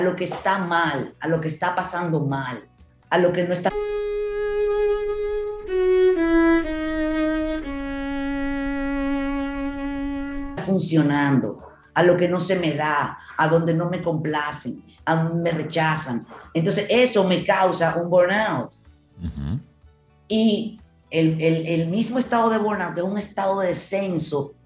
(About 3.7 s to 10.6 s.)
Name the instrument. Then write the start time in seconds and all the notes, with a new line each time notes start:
viola
3.70 G#4
5.68 F#4
6.15 E4
6.63 D#4
7.63 C#4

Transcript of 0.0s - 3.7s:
lo que está mal, a lo que está pasando mal, a lo que no está